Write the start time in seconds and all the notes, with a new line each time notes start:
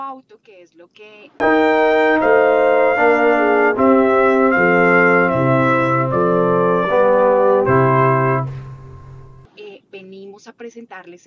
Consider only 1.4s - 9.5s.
1.40 D#4 A#4 G5
2.20 A3 C5 F5
2.96 A#3 D4 A#4
3.37 G#4
3.76 C4 G4 E5
4.51 F3 A4 F5
5.29 C3 E4 E5
6.10 F3 A4 D5
6.85 G3 B3 G4
7.65 C3 E4 C5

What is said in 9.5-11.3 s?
eh, venimos a presentarles